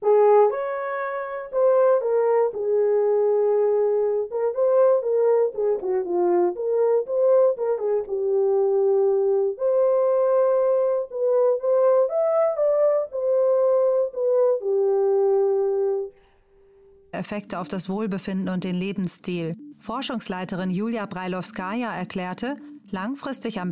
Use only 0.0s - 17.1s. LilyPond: \new Staff \with { instrumentName = "horn" } { \time 4/4 \tempo 4 = 119 gis'4 cis''2 c''4 | ais'4 gis'2.~ | gis'8 ais'8 c''4 ais'4 gis'8 fis'8 | f'4 ais'4 c''4 ais'8 gis'8 |
g'2. c''4~ | c''2 b'4 c''4 | e''4 d''4 c''2 | b'4 g'2. | }